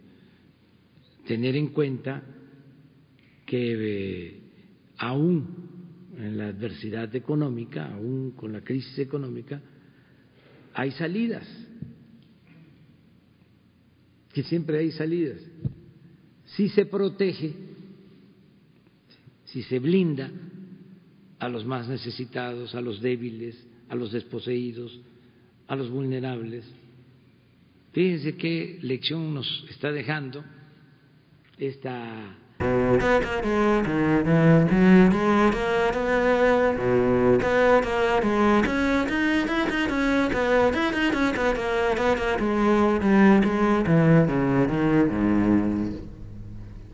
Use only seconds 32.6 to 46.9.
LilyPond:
\new Staff \with { instrumentName = "cello" } { \time 4/4 \tempo 4 = 144 b,4 b8 ais8 gis4 dis4 | e4 fis4 gis4 ais4 | b2 b,4. b8~ | b8 ais4 gis4 cis'4 dis'8~ |
dis'8 e'8 dis'8 cis'4 b4 e'8 | dis'8 cis'8 b8 ais4 b8 ais8 gis8~ | gis4 g4 gis4 e4 | cis4 dis4 gis,2 | }